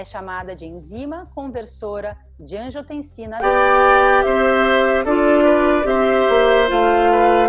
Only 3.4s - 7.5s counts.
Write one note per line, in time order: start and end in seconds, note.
3.40 4.23 B3
3.40 5.06 G4
3.40 4.24 D5
3.40 4.22 G5
4.22 5.05 C4
4.22 5.04 C5
4.22 5.04 E5
5.04 5.84 D4
5.04 5.83 F4
5.04 5.43 A4
5.04 5.86 D5
5.43 5.85 B4
5.83 6.25 C4
5.83 6.65 G4
5.83 7.11 C5
5.83 6.68 E5
6.28 6.69 A#3
6.67 7.48 A3
6.67 7.48 F4
6.67 7.48 F5
7.11 7.48 B4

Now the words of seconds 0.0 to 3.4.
chamada de enzima conversora de angiotensina